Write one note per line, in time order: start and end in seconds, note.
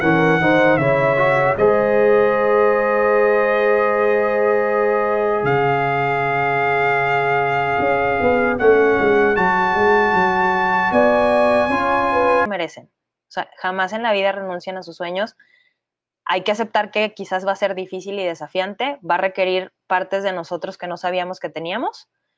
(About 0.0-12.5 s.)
0.00 0.40 E3
0.00 0.40 C#4
0.00 0.40 A#4
0.00 0.77 F#5
0.40 0.77 D#3
0.40 0.79 D#4
0.40 0.79 C5
0.77 1.55 C#3
0.77 1.16 E4
0.77 1.57 C#5
0.77 1.55 E5
1.16 1.55 F#4
1.56 5.43 G#3
1.56 8.59 G#4
1.56 5.47 C5
1.56 5.44 D#5
5.43 7.77 C#3
5.43 10.92 C#5
5.43 8.56 F5
7.79 8.18 C#4
8.20 8.59 B3
8.58 8.98 A3
8.58 9.35 C#4
8.58 9.36 F#5
8.99 9.37 G#3
9.35 9.74 F#3
9.35 11.69 F#4
9.35 10.92 A5
9.74 10.13 G#3
10.13 10.91 F#3
10.91 11.69 B3
10.91 11.68 D5
10.91 12.45 G#5
11.68 12.45 C#4
11.68 12.45 F4
11.68 12.07 C#5
12.12 12.45 B4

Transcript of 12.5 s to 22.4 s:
merecen. O sea, jamás en la vida renuncien a sus sueños. Hay que aceptar que quizás va a ser difícil y desafiante, va a requerir partes de nosotros que no sabíamos que teníamos,